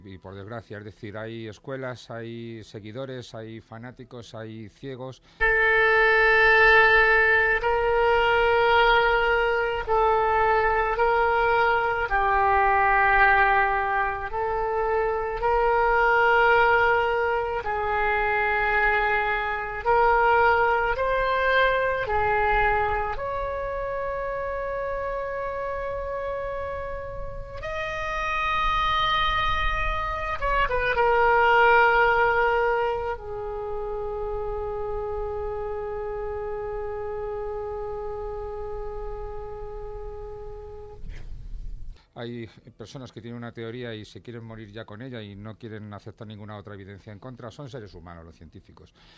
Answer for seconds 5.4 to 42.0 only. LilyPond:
\new Staff \with { instrumentName = "oboe" } { \time 4/4 \tempo 4 = 54 a'2 ais'2 | a'4 ais'4 g'2 | a'4 ais'2 gis'4~ | gis'4 ais'4 c''4 gis'4 |
cis''1 | dis''2~ dis''8 cis''16 b'16 ais'4~ | ais'4 gis'2.~ | gis'1 | }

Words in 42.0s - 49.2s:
hay personas que tienen una teoría y se quieren morir ya con ella y no quieren aceptar ninguna otra evidencia en contra. Son seres humanos los científicos.